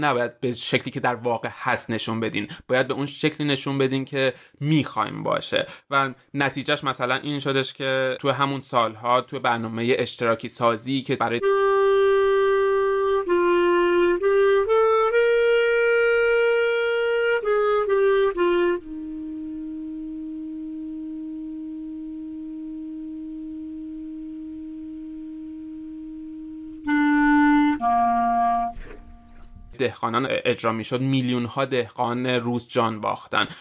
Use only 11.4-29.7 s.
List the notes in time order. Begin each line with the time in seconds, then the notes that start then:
11.40 G4
13.26 F4
14.19 G4
14.66 A4
15.11 A#4
17.42 G#4
17.86 G4
18.35 F4
18.77 D#4
26.85 D4
27.79 A#3